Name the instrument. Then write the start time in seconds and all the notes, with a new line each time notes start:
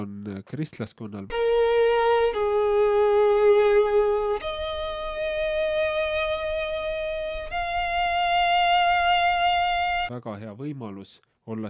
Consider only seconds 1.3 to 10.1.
violin
1.30 A#4
2.33 G#4
4.41 D#5
7.50 F5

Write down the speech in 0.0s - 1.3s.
on kristlaskonnal